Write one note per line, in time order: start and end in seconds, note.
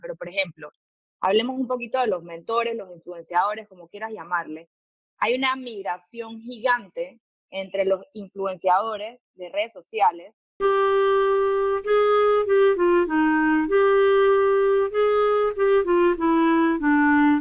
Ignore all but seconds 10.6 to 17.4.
10.60 11.83 G4
11.84 12.46 G#4
12.46 12.76 G4
12.76 13.06 F4
13.06 13.68 D#4
13.68 14.90 G4
14.90 15.52 G#4
15.56 15.84 G4
15.84 16.15 F4
16.17 16.79 E4
16.79 17.40 D4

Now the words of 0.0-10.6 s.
Pero, por ejemplo, hablemos un poquito de los mentores, los influenciadores, como quieras llamarle hay una migración gigante entre los influenciadores de redes sociales